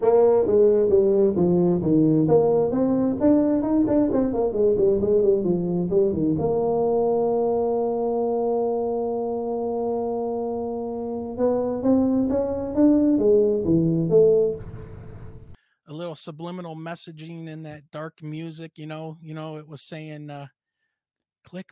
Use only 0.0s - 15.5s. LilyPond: \new Staff \with { instrumentName = "tuba" } { \time 4/4 \tempo 4 = 132 ais4 gis4 g4 f4 | dis4 ais4 c'4 d'4 | dis'8 d'8 c'8 ais8 gis8 g8 gis8 g8 | f4 g8 dis8 ais2~ |
ais1~ | ais1~ | ais4 b4 c'4 cis'4 | d'4 gis4 e4 a4 | }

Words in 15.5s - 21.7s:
a little subliminal messaging in that dark music, you know, you know, it was saying uh click